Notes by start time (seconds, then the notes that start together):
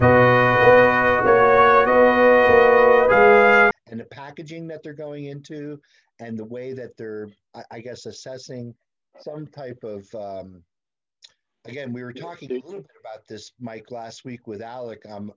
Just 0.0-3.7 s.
0.00 B2 F#4 B4 D#5
0.61 B3
1.23 A#3 C#5
1.86 B3 B4 D#5
2.48 A#3
3.08 G#3 G#4 F5